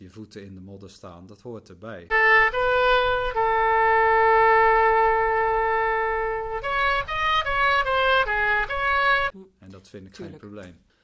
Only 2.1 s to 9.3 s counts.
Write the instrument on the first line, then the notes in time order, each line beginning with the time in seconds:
oboe
2.10 A4
2.53 B4
3.34 A4
6.62 C#5
7.07 D#5
7.44 C#5
7.84 C5
8.26 G#4
8.69 C#5